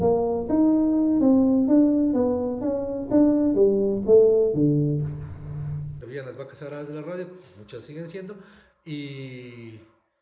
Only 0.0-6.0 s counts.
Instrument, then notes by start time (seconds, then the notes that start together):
tuba
0.00 A#3
0.49 D#4
1.20 C4
1.68 D4
2.13 B3
2.61 C#4
3.10 D4
3.54 G3
4.06 A3
4.54 D3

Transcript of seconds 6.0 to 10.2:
habían las vacas sagradas de la radio, muchas siguen siendo, y,